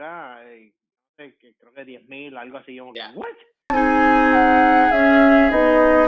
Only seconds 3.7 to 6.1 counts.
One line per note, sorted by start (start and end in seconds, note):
3.70 4.88 C4
3.70 4.91 D#4
3.70 6.07 G#4
3.70 4.32 G#5
4.32 4.91 F#5
4.91 5.50 C#4
4.91 5.50 E5
5.50 6.07 B3
5.50 6.07 D#4
5.50 6.07 D#5